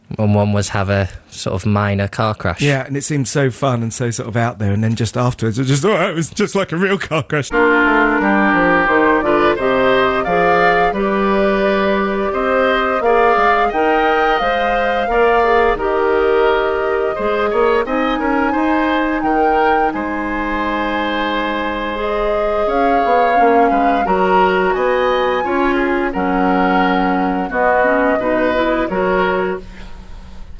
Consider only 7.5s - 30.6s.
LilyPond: <<
  \new Staff \with { instrumentName = "flute" } { \time 4/4 \tempo 4 = 87 ais'2 c''8 d''8 dis''4 | f''4 d''2 dis''4 | f''4 g''4 f''2 | dis''2. gis''4~ |
gis''4 g''4 gis''2~ | gis''4 dis''4 f''2 | ais''4 gis''2 fis''4~ | fis''4 dis''2 cis''4 | }
  \new Staff \with { instrumentName = "oboe" } { \time 4/4 f'4 g'4. b'8 c''4 | d''4 b'2 c''4 | d''4 dis''2 d''4 | ais'2 c''8 cis''8 dis''8 ais'8 |
c''4 ais'4 c''2~ | c''2 cis''4. b'8 | ais'4 dis''4 cis''8 gis'8 ais'4~ | ais'4 fis'4 b'4 ais'4 | }
  \new Staff \with { instrumentName = "clarinet" } { \time 4/4 d'2 dis'8 f'8 g'4 | gis'4 g'2. | gis'4 ais'4 c''4 ais'8 gis'8 | g'2 gis'4 dis'4~ |
dis'1~ | dis'4 gis'2 cis'4 | fis'2 f'4 cis'4~ | cis'4 b8 cis'8 dis'8 e'8 fis'4 | }
  \new Staff \with { instrumentName = "bassoon" } { \time 4/4 ais8 a8 g8 f8 dis8 d8 c4 | f4 g2 c'4 | ais8 gis8 dis'4 gis4 ais4 | dis2 gis8 ais8 c'8 cis'8 |
dis'4 dis4 gis2~ | gis2 cis'8 b8 ais8 gis8 | fis4 b4 cis'4 fis4~ | fis4 b4 b,4 fis4 | }
>>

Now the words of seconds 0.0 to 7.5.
And one was have a sort of minor car crash. Yeah, and it seemed so fun and so sort of out there. And then just afterwards, it just oh, it was just like a real car crash,